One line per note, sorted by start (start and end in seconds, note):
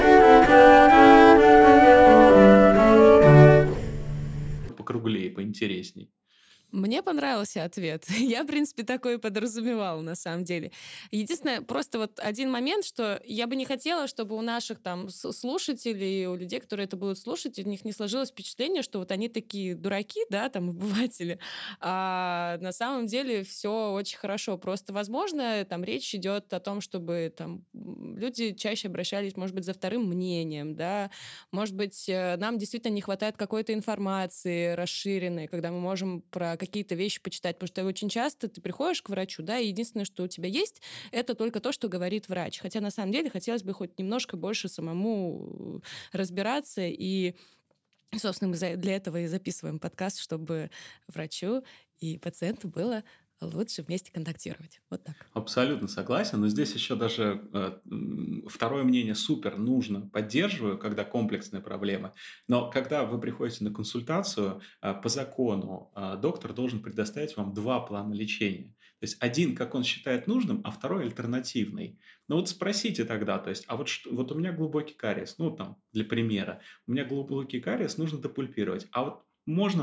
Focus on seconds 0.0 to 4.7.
0.00 0.22 D4
0.00 0.21 F#4
0.00 0.46 A4
0.00 0.47 F#5
0.21 0.45 C4
0.21 0.44 E4
0.45 0.91 B3
0.45 0.90 D4
0.45 0.93 B4
0.45 1.38 G5
0.90 1.37 C#4
0.90 1.36 E4
0.90 1.82 A4
1.36 2.75 D4
1.36 1.60 D4
1.36 2.29 F#5
1.62 1.81 C#4
1.81 2.04 B3
1.81 2.74 B4
2.05 2.28 A3
2.29 2.77 G3
2.29 2.97 E5
2.75 3.23 A3
2.75 3.21 C#4
2.75 3.68 A4
2.97 3.67 D5
3.22 3.69 D3
3.22 3.69 F#4